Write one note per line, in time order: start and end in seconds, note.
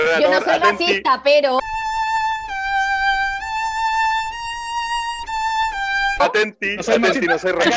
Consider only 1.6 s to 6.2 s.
1.60 2.48 A5
2.48 3.40 G5
3.40 4.31 A5
4.31 5.24 A#5
5.26 5.72 A5
5.72 6.18 G5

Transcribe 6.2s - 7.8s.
Atenti, No soy atenti, no soy racista.